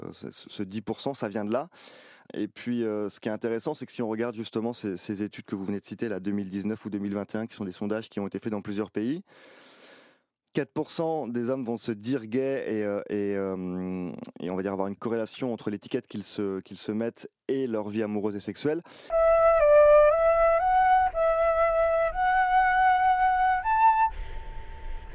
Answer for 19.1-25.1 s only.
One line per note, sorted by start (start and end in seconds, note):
19.10 19.60 E5
19.60 20.10 D5
20.10 20.59 E5
20.59 21.09 F#5
21.13 22.11 E5
22.11 23.62 F#5
23.62 24.13 A5